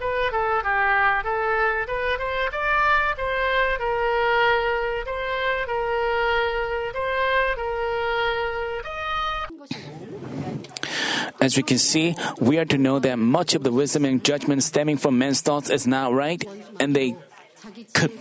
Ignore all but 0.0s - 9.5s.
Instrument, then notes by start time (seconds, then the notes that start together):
oboe
0.00 B4
0.32 A4
0.63 G4
1.24 A4
1.87 B4
2.18 C5
2.52 D5
3.17 C5
3.79 A#4
5.06 C5
5.67 A#4
6.94 C5
7.56 A#4
8.84 D#5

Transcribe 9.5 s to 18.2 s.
As we can see, we are to know that much of the wisdom and judgment stemming from men's thoughts is not right, and they could